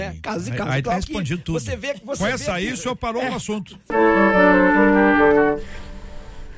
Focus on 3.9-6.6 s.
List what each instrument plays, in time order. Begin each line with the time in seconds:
3.90 bassoon A3, clarinet E4, oboe A4, flute C#5
4.14 bassoon G3
4.32 bassoon F#3, clarinet D4, flute D5
4.51 flute C5
4.73 bassoon G3, flute A#4
4.93 oboe G4
5.17 bassoon D3, flute A4
5.34 oboe F#4